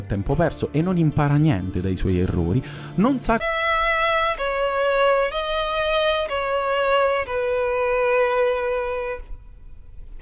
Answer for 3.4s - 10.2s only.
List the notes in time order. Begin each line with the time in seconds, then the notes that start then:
3.40 E5
4.37 C#5
5.31 D#5
6.29 C#5
7.26 B4